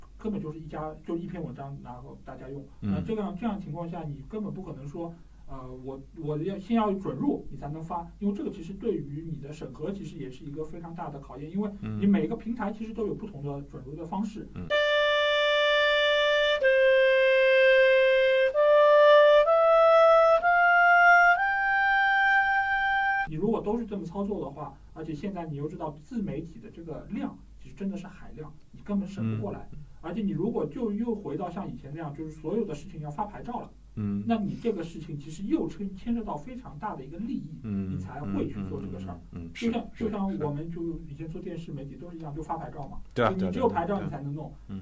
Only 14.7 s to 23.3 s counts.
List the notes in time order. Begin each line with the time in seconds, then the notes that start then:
14.70 D5
16.60 C5
18.53 D5
19.44 E5
20.41 F5
21.35 G5